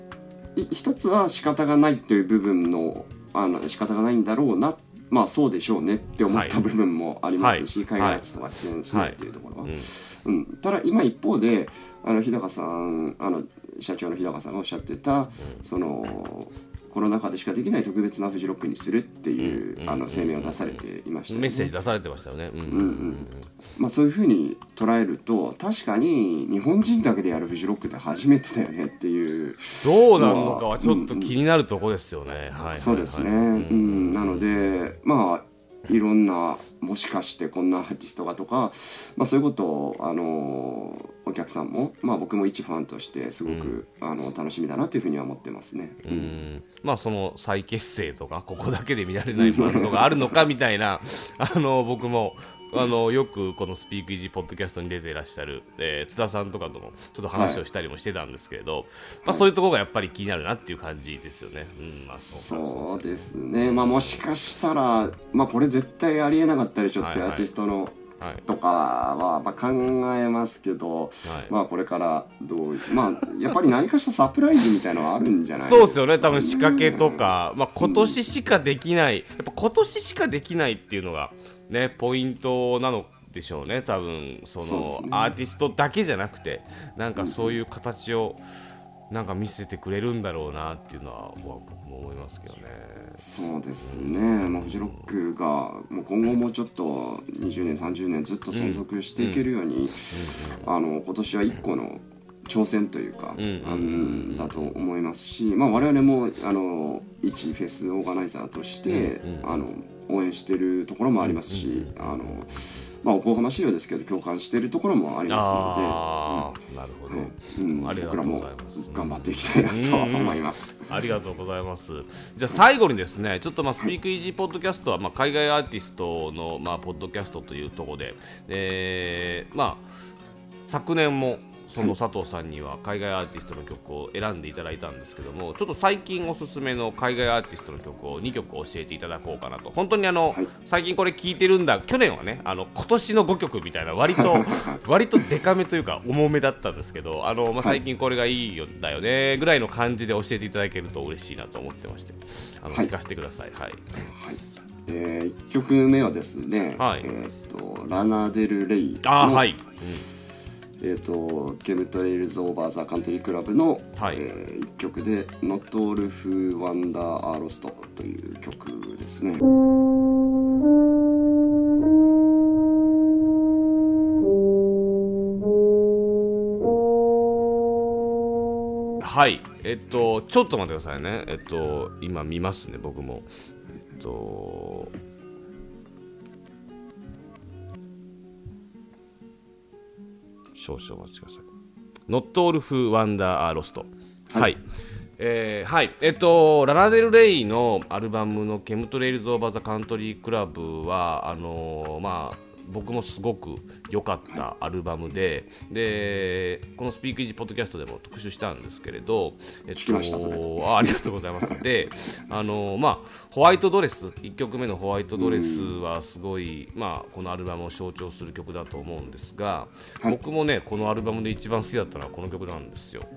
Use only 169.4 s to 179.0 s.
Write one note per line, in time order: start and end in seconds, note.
169.40 170.60 C4
170.61 171.81 D4
171.82 174.22 D#4
174.22 175.41 G3
175.41 176.61 G#3
176.63 179.01 A#3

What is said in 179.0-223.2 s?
はい。えっとちょっと待ってくださいね。えっと今見ますね僕も。えっと少々お待ちください「Not All Who Wonder Are Lost」はい、はいえー、はい、えっと、ララデル・レイのアルバムのケムトレイルズ・オーバー・ザ・カントリー・クラブは、あのー、まあ、僕もすごく良かったアルバムで、でこのスピークイージーポッドキャストでも特集したんですけれど、えっと、あありがとうございます。で、あのまあ ホワイトドレス1曲目のホワイトドレスはすごいまあこのアルバムを象徴する曲だと思うんですが、はい、僕もねこのアルバムで一番好きだったのはこの曲なんですよ。